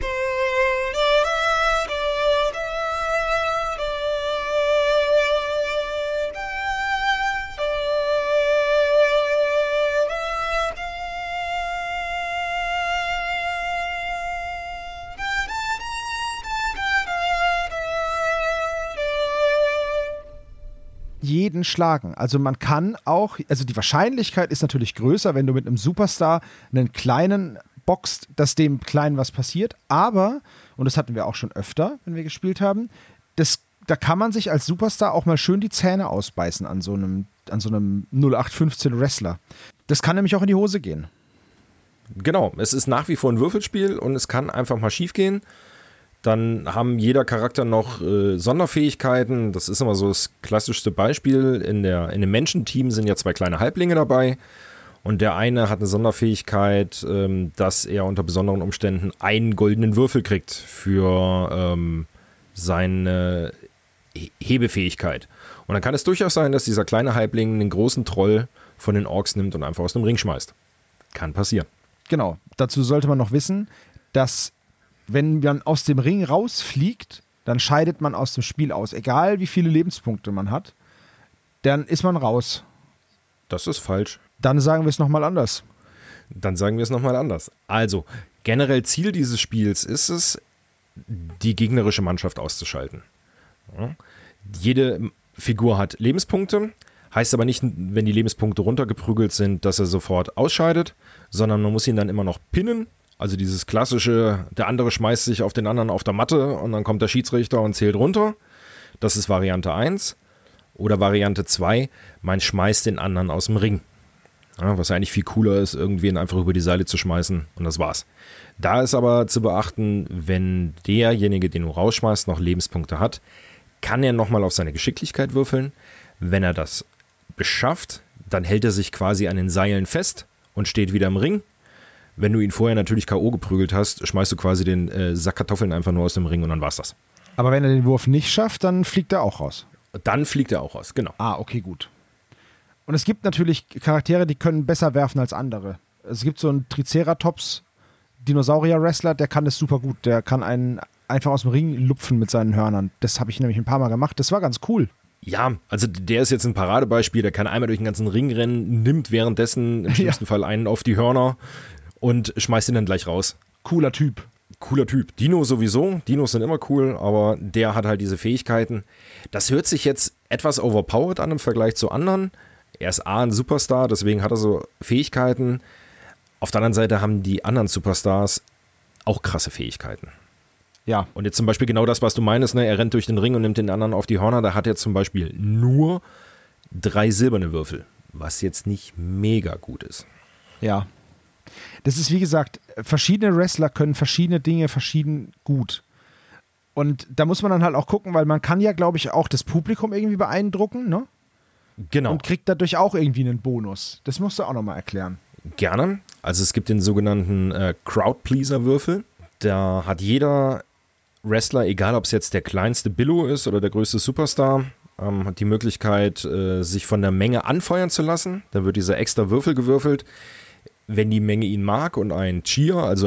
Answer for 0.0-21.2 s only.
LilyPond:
\new Staff \with { instrumentName = "violin" } { \time 4/4 \tempo 4 = 95 c''4. d''8 e''4 d''4 | e''2 d''2~ | d''2 g''2 | d''1 |
e''4 f''2.~ | f''1 | g''8 a''8 ais''4 a''8 g''8 f''4 | e''2 d''2 | }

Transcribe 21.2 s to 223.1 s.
jeden schlagen. Also man kann auch, also die Wahrscheinlichkeit ist natürlich größer, wenn du mit einem Superstar einen kleinen boxt, dass dem Kleinen was passiert. Aber, und das hatten wir auch schon öfter, wenn wir gespielt haben, das, da kann man sich als Superstar auch mal schön die Zähne ausbeißen an so einem, an so einem 0815 Wrestler. Das kann nämlich auch in die Hose gehen. Genau, es ist nach wie vor ein Würfelspiel und es kann einfach mal schief gehen. Dann haben jeder Charakter noch äh, Sonderfähigkeiten. Das ist immer so das klassischste Beispiel. In, der, in dem Menschenteam sind ja zwei kleine Halblinge dabei. Und der eine hat eine Sonderfähigkeit, ähm, dass er unter besonderen Umständen einen goldenen Würfel kriegt für ähm, seine Hebefähigkeit. Und dann kann es durchaus sein, dass dieser kleine Halbling den großen Troll von den Orks nimmt und einfach aus dem Ring schmeißt. Kann passieren. Genau. Dazu sollte man noch wissen, dass wenn man aus dem Ring rausfliegt, dann scheidet man aus dem Spiel aus. Egal wie viele Lebenspunkte man hat, dann ist man raus. Das ist falsch. Dann sagen wir es nochmal anders. Dann sagen wir es nochmal anders. Also, generell Ziel dieses Spiels ist es, die gegnerische Mannschaft auszuschalten. Jede Figur hat Lebenspunkte, heißt aber nicht, wenn die Lebenspunkte runtergeprügelt sind, dass er sofort ausscheidet, sondern man muss ihn dann immer noch pinnen. Also dieses klassische, der andere schmeißt sich auf den anderen auf der Matte und dann kommt der Schiedsrichter und zählt runter. Das ist Variante 1. Oder Variante 2, man schmeißt den anderen aus dem Ring. Ja, was eigentlich viel cooler ist, irgendwen einfach über die Seile zu schmeißen und das war's. Da ist aber zu beachten, wenn derjenige, den du rausschmeißt, noch Lebenspunkte hat, kann er nochmal auf seine Geschicklichkeit würfeln. Wenn er das beschafft, dann hält er sich quasi an den Seilen fest und steht wieder im Ring. Wenn du ihn vorher natürlich K.O. geprügelt hast, schmeißt du quasi den äh, Sack Kartoffeln einfach nur aus dem Ring und dann war's das. Aber wenn er den Wurf nicht schafft, dann fliegt er auch raus. Dann fliegt er auch raus, genau. Ah, okay, gut. Und es gibt natürlich Charaktere, die können besser werfen als andere. Es gibt so einen Triceratops Dinosaurier-Wrestler, der kann das super gut. Der kann einen einfach aus dem Ring lupfen mit seinen Hörnern. Das habe ich nämlich ein paar Mal gemacht. Das war ganz cool. Ja, also der ist jetzt ein Paradebeispiel. Der kann einmal durch den ganzen Ring rennen, nimmt währenddessen im schlimmsten ja. Fall einen auf die Hörner und schmeißt ihn dann gleich raus. Cooler Typ. Cooler Typ. Dino sowieso. Dinos sind immer cool, aber der hat halt diese Fähigkeiten. Das hört sich jetzt etwas overpowered an im Vergleich zu anderen. Er ist A, ein Superstar, deswegen hat er so Fähigkeiten. Auf der anderen Seite haben die anderen Superstars auch krasse Fähigkeiten. Ja. Und jetzt zum Beispiel genau das, was du meinst, ne? er rennt durch den Ring und nimmt den anderen auf die Hörner. Da hat er zum Beispiel nur drei silberne Würfel, was jetzt nicht mega gut ist. Ja. Das ist wie gesagt, verschiedene Wrestler können verschiedene Dinge verschieden gut. Und da muss man dann halt auch gucken, weil man kann ja, glaube ich, auch das Publikum irgendwie beeindrucken, ne? Genau. Und kriegt dadurch auch irgendwie einen Bonus. Das musst du auch nochmal erklären. Gerne. Also es gibt den sogenannten äh, Crowd-Pleaser-Würfel. Da hat jeder Wrestler, egal ob es jetzt der kleinste Billo ist oder der größte Superstar, ähm, hat die Möglichkeit, äh, sich von der Menge anfeuern zu lassen. Da wird dieser extra Würfel gewürfelt. Wenn die Menge ihn mag und ein Cheer, also